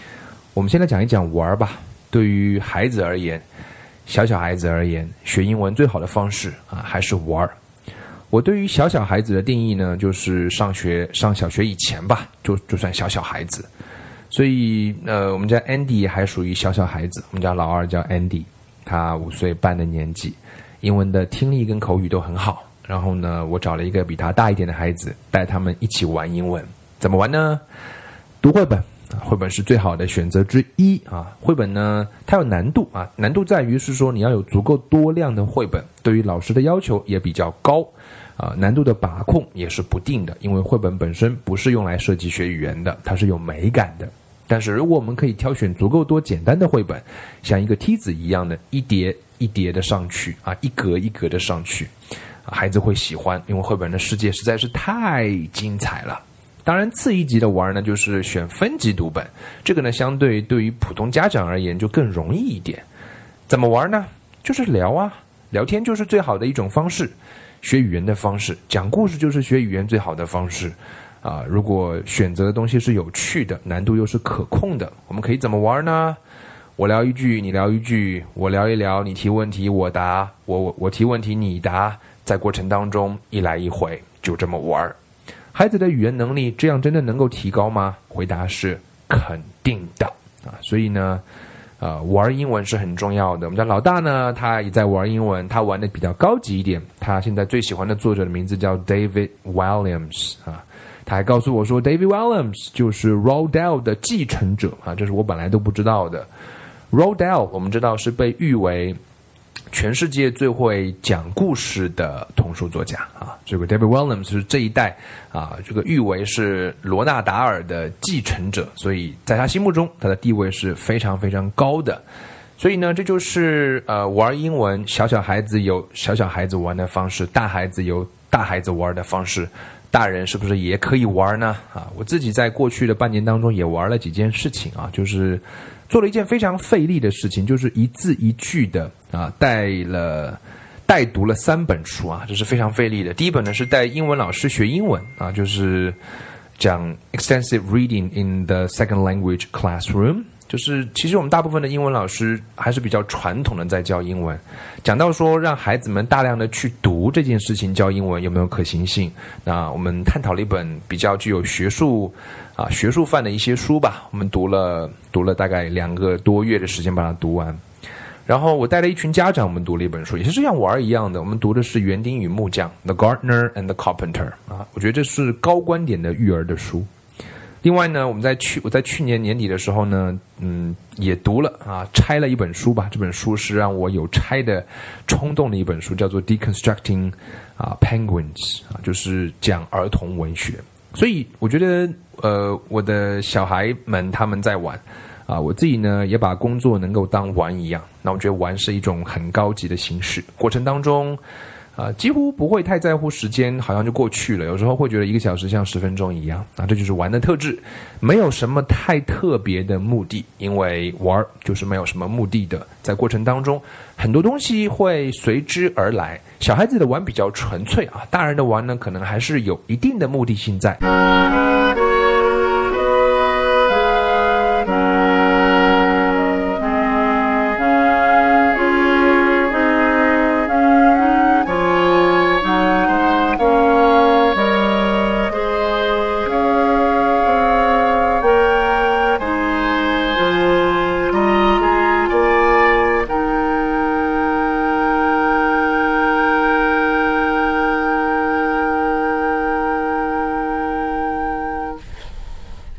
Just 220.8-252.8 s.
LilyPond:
<<
  \new Staff \with { instrumentName = "flute" } { \time 4/4 \tempo 4 = 62 fis''4 cis''4 dis''4 f''4 | fis''4. dis''4. f''4 | cis''4 dis''4 f''8 fis''8 gis''4 | fis''4 f''4 dis''2 |
f''2 g''4 gis''4~ | gis''4 ais''4 gis''4 g''4~ | g''1~ | g''1 | }
  \new Staff \with { instrumentName = "oboe" } { \time 4/4 ais'8 b'8 cis''8 ais'8 b'2 | ais'2 gis'2~ | gis'2. cis''4~ | cis''8 c''8 cis''2 c''4 |
cis''2. c''4~ | c''4 dis''8 gis'8 d''4 ais'4~ | ais'1~ | ais'1 | }
  \new Staff \with { instrumentName = "clarinet" } { \time 4/4 cis'4 fis'2 gis'4 | cis'2 c'4 cis'4 | f'4 dis'4 cis'8 dis'8 f'4 | dis'4 cis'4 ais'4 gis'4~ |
gis'2 ais'4 dis'4 | f'2. dis'4~ | dis'1~ | dis'1 | }
  \new Staff \with { instrumentName = "bassoon" } { \time 4/4 fis8 gis8 ais4 b4 gis4 | fis2 gis4 cis4 | cis'4 c'4 cis'4 f4 | fis8 gis8 ais4 g4 gis4 |
cis'4 c'4 ais4 gis4 | f4 g8 gis8 ais4 dis4~ | dis1~ | dis1 | }
>>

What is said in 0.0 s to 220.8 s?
我们先来讲一讲玩儿吧。对于孩子而言，小小孩子而言，学英文最好的方式啊，还是玩儿。我对于小小孩子的定义呢，就是上学上小学以前吧，就就算小小孩子。所以呃，我们家 Andy 还属于小小孩子，我们家老二叫 Andy，他五岁半的年纪，英文的听力跟口语都很好。然后呢，我找了一个比他大一点的孩子，带他们一起玩英文。怎么玩呢？读绘本。绘本是最好的选择之一啊！绘本呢，它有难度啊，难度在于是说你要有足够多量的绘本，对于老师的要求也比较高啊，难度的把控也是不定的，因为绘本本身不是用来设计学语言的，它是有美感的。但是如果我们可以挑选足够多简单的绘本，像一个梯子一样的一叠一叠的上去啊，一格一格的上去，孩子会喜欢，因为绘本的世界实在是太精彩了。当然，次一级的玩呢，就是选分级读本。这个呢，相对对于普通家长而言就更容易一点。怎么玩呢？就是聊啊，聊天就是最好的一种方式，学语言的方式。讲故事就是学语言最好的方式。啊，如果选择的东西是有趣的，难度又是可控的，我们可以怎么玩呢？我聊一句，你聊一句，我聊一聊，你提问题，我答，我我我提问题，你答，在过程当中一来一回，就这么玩儿。孩子的语言能力这样真的能够提高吗？回答是肯定的啊！所以呢，呃，玩英文是很重要的。我们家老大呢，他也在玩英文，他玩的比较高级一点。他现在最喜欢的作者的名字叫 David Williams 啊，他还告诉我说，David Williams 就是 Roald Dahl 的继承者啊，这是我本来都不知道的。Roald Dahl 我们知道是被誉为。全世界最会讲故事的童书作家啊，这个 David Williams 是这一代 啊，这个誉为是罗纳达尔的继承者，所以在他心目中，他的地位是非常非常高的。所以呢，这就是呃玩英文，小小孩子有小小孩子玩的方式，大孩子有大孩子玩的方式，大人是不是也可以玩呢？啊，我自己在过去的半年当中也玩了几件事情啊，就是。做了一件非常费力的事情，就是一字一句的啊，带了带读了三本书啊，这是非常费力的。第一本呢是带英文老师学英文啊，就是 讲 extensive reading in the second language classroom。就是其实我们大部分的英文老师还是比较传统的在教英文，讲到说让孩子们大量的去读这件事情教英文有没有可行性？那我们探讨了一本比较具有学术啊学术范的一些书吧，我们读了读了大概两个多月的时间把它读完，然后我带了一群家长，我们读了一本书，也是像玩一样的，我们读的是《园丁与木匠》（The Gardener and the Carpenter） 啊，我觉得这是高观点的育儿的书。另外呢，我们在去我在去年年底的时候呢，嗯，也读了啊，拆了一本书吧。这本书是让我有拆的 冲动的一本书，叫做《Deconstructing》啊，《Penguins》啊，就是讲儿童文学。所以我觉得，呃，我的小孩们他们在玩啊，我自己呢也把工作能够当玩一样。那我觉得玩是一种很高级的形式，过程当中。啊，几乎不会太在乎时间，好像就过去了。有时候会觉得一个小时像十分钟一样啊，这就是玩的特质，没有什么太特别的目的，因为玩就是没有什么目的的。在过程当中，很多东西会随之而来。小孩子的玩比较纯粹啊，大人的玩呢，可能还是有一定的目的性在。